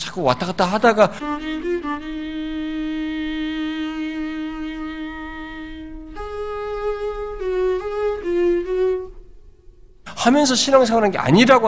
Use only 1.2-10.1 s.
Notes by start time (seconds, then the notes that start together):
1.20 D4
1.40 D#4
1.62 F4
1.82 D4
2.00 D#4
6.15 G#4
7.40 F#4
7.80 G#4
8.23 F4
8.65 F#4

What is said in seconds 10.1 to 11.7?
하면서 신앙생활 하는 게 아니라고